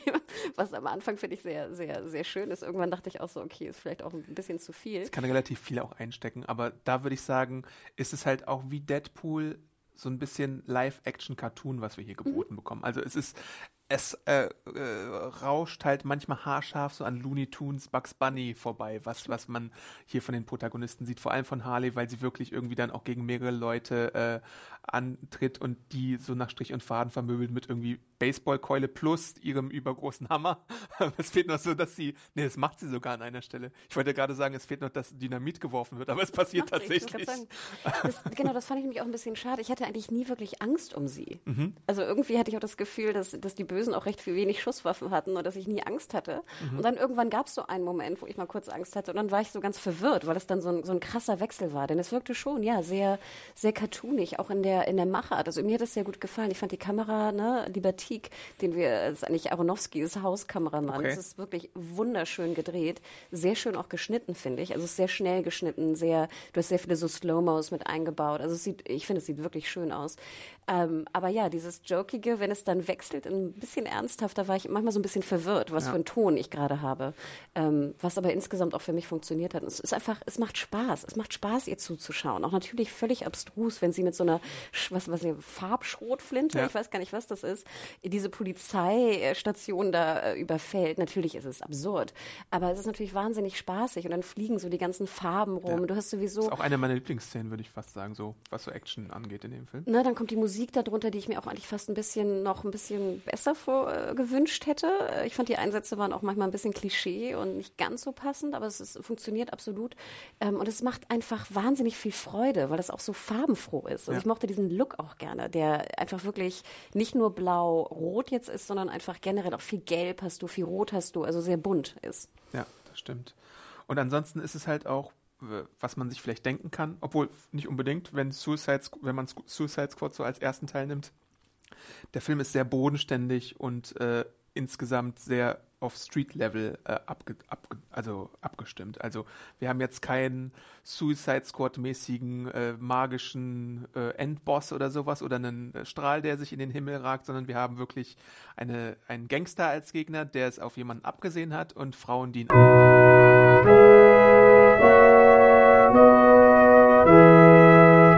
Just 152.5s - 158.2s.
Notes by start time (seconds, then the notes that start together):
152.50 B2 D#4 F#4 B4
153.64 G#3 G#4 B4 E5
154.78 A#3 F#4 C#5
155.91 B3 B4 D#5
157.05 E3 G#4 E5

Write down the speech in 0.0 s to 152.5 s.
was am Anfang finde ich sehr, sehr, sehr schön ist. Irgendwann dachte ich auch so, okay, ist vielleicht auch ein bisschen zu viel. Es kann relativ viel auch einstecken, aber da würde ich sagen, ist es halt auch wie Deadpool so ein bisschen Live-Action-Cartoon, was wir hier geboten mhm. bekommen. Also es ist, es äh, äh, rauscht halt manchmal haarscharf so an Looney Tunes, Bugs Bunny vorbei, was, was man hier von den Protagonisten sieht, vor allem von Harley, weil sie wirklich irgendwie dann auch gegen mehrere Leute äh, antritt und die so nach Strich und Faden vermöbelt mit irgendwie Baseballkeule plus ihrem übergroßen Hammer. es fehlt noch so, dass sie, nee, das macht sie sogar an einer Stelle. Ich wollte gerade sagen, es fehlt noch, dass Dynamit geworfen wird, aber es passiert tatsächlich. Das, genau, das fand ich nämlich auch ein bisschen schade. Ich hatte eigentlich nie wirklich Angst um sie. Mhm. Also irgendwie hatte ich auch das Gefühl, dass, dass die Bösen auch recht viel wenig Schusswaffen hatten und dass ich nie Angst hatte. Mhm. Und dann irgendwann gab es so einen Moment, wo ich mal kurz Angst hatte und dann war ich so ganz verwirrt, weil es dann so ein, so ein krasser Wechsel war. Denn es wirkte schon, ja, sehr, sehr cartoonig, auch in der, in der Machart. Also mir hat das sehr gut gefallen. Ich fand die Kamera, ne, Libertik, den wir, das ist eigentlich Aronofskis Hauskameramann. Okay. Es ist wirklich wunderschön gedreht, sehr schön auch geschnitten, finde ich. Also es ist sehr schnell geschnitten, sehr, du hast sehr viele so Slow-Mos mit eingebaut. Also es sieht, ich finde, es sieht wirklich schön aus. Ähm, aber ja, dieses Jokige, wenn es dann wechselt in ein bisschen ernsthafter, war ich manchmal so ein bisschen verwirrt, was ja. für einen Ton ich gerade habe. Ähm, was aber insgesamt auch für mich funktioniert hat. Es ist einfach, es macht Spaß. Es macht Spaß, ihr zuzuschauen. Auch natürlich völlig abstrus, wenn sie mit so einer, was, was, Farbschrotflinte, ja. ich weiß gar nicht, was das ist, diese Polizeistation da äh, überfällt. Natürlich ist es absurd, aber es ist natürlich wahnsinnig spaßig und dann fliegen so die ganzen Farben rum. Ja. Du hast sowieso. Das ist auch eine meiner Lieblingsszenen, würde ich fast sagen, so was so Action angeht in dem Film. Na, dann kommt die Musik darunter, die ich mir auch eigentlich fast ein bisschen noch ein bisschen besser vor, äh, gewünscht hätte. Ich fand die Einsätze waren auch manchmal ein bisschen Klischee und nicht ganz so passend, aber es ist, funktioniert absolut. Ähm, und es macht einfach wahnsinnig viel Freude, weil es auch so farbenfroh ist. Also ja. ich mochte diesen Look auch gerne, der einfach wirklich nicht nur blau-rot jetzt ist, sondern einfach generell auch viel Gelb hast du, viel Rot hast du, also sehr bunt ist. Ja, das stimmt. Und ansonsten ist es halt auch was man sich vielleicht denken kann, obwohl nicht unbedingt, wenn Suicide, wenn man Suicide Squad so als ersten Teil nimmt. Der Film ist sehr bodenständig und äh, insgesamt sehr auf Street-Level äh, abge, abge, also abgestimmt. Also wir haben jetzt keinen Suicide Squad-mäßigen äh, magischen äh, Endboss oder sowas oder einen äh, Strahl, der sich in den Himmel ragt, sondern wir haben wirklich eine, einen Gangster als Gegner, der es auf jemanden abgesehen hat und Frauen, die ihn